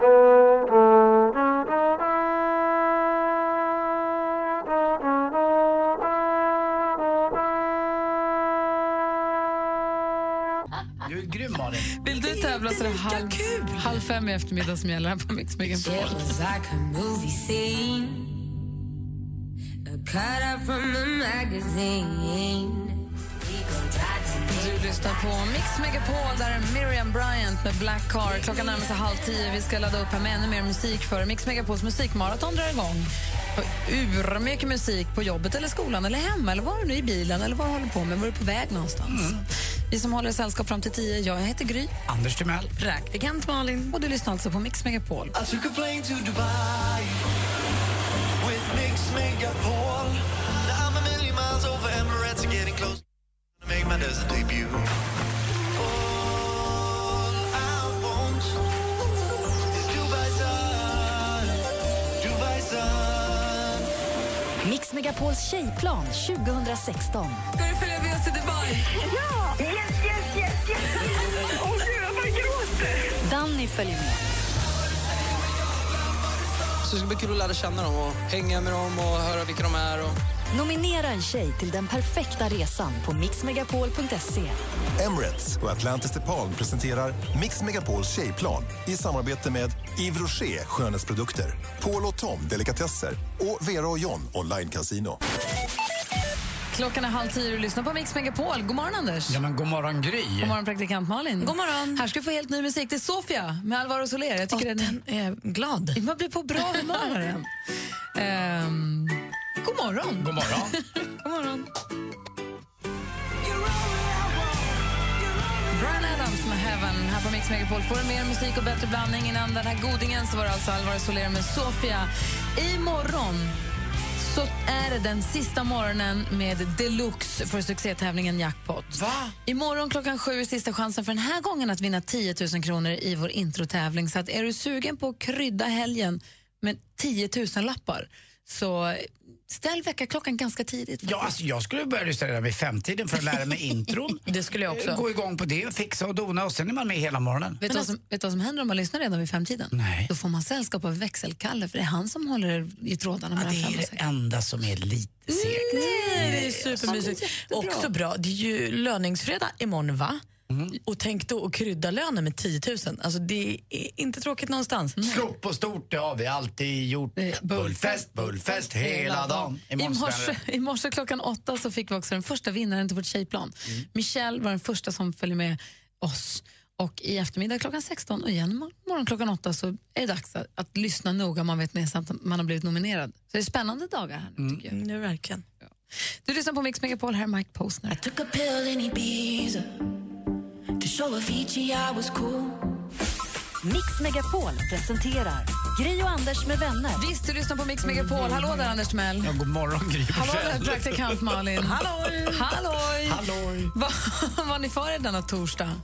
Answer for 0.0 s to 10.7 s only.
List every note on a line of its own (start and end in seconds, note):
0.00 0.67 B3
0.68 1.33 A3
1.33 1.66 C#4
1.66 1.98 D#4
1.98 4.65 E4
4.66 4.99 D#4
5.00 5.31 C#4
5.31 5.98 D#4
6.02 6.98 E4
6.98 7.31 D#4
7.34 10.66 E4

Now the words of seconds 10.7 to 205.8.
Du är grym Malin. Vill du tävla så är det halv, halv fem i eftermiddag som gäller här på Mix Megapol. Cut out from a magazine. Du lyssnar på Mix Megapol, där är Miriam Bryant med Black Car. Klockan närmar sig halv tio. Vi ska ladda upp här med ännu mer musik för Mix Megapols musikmaraton drar igång. Och Ur mycket musik på jobbet eller skolan eller hemma eller var du nu i bilen eller vad du håller på med, var du på väg någonstans. Vi som håller sällskap fram till tio, jag heter Gry. Anders Timell. Praktikant Malin. Och du lyssnar alltså på Mix Megapol. I took a plane to Dubai with Mix Megapol. Now I'm a million miles over Emirates and getting close make my desert debut. All I want is Dubai sun, Dubai sun. Mix Megapols tjejplan 2016. Ska du följa med oss till Dubai? Ja! Yes, yes, yes, yes! Åh, gud, jag bara gråter! Danny följer med. Så det ska bli kul att lära känna dem och hänga med dem och höra vilka de är. Och... Nominera en tjej till den perfekta resan på mixmegapol.se. Emirates och Atlantis DePaul presenterar Mix Megapols tjejplan i samarbete med Yves Rocher skönhetsprodukter, Paul och Tom delikatesser och Vera och John online casino. Klockan är halv tio och du lyssnar på Mix Megapol. God morgon, Anders. Ja, men god morgon Gry. God morgon, praktikant Malin. God morgon. Här ska vi få helt ny musik. Det är Sofia med Alvaro Soler. Jag tycker den är glad. Man blir på bra humör av den. Ehm, god morgon. God morgon. god morgon. Brian Adams med Heaven här på Mix Megapol. Får du mer musik och bättre blandning innan den här godingen så var det alltså Alvaro Soler med Sofia. Imorgon så är det den sista morgonen med deluxe för succétävlingen Jackpot. Va? Imorgon klockan sju är sista chansen för den här gången att vinna 10 000 kronor i vår introtävling. Så att är du sugen på att krydda helgen med 10 000 lappar så ställ väckarklockan ganska tidigt. Ja, alltså, jag skulle börja lyssna redan vid femtiden för att lära mig intron. det skulle jag också. Gå igång på det, fixa och dona och sen är man med hela morgonen. Vet du, vad som, vet du vad som händer om man lyssnar redan vid femtiden? Nej. Då får man sällskap av växelkalle för det är han som håller i trådarna Ja, mellan det fem är det enda som är lite segt. Nej, det är supermysigt. Också bra. Det är ju löningsfredag imorgon, va? Och tänk då att krydda lönen med 10 000. Alltså, det är inte tråkigt någonstans. Stort på stort, det har vi alltid gjort. Bullfest, bullfest hela dagen. I morse. I klockan åtta så fick vi också den första vinnaren till vårt tjejplan. Michelle var den första som följde med oss. Och I eftermiddag klockan 16 och igen morgon klockan 8 så är det dags att, att lyssna noga om man vet med att man har blivit nominerad. Så det är spännande dagar här nu tycker jag. Nu verkligen. Du lyssnar på Mix Megapol, här är Mike Posner. Show Avicii I was cool. Mix Megapol presenterar Gri och Anders med vänner. Visst, du lyssnar på Mix Megapol. Hallå där Anders Timell. Ja, god morgon Gry Hallå där praktikant Malin. Halloj! Halloj! Halloj. Vad ni för er denna torsdag?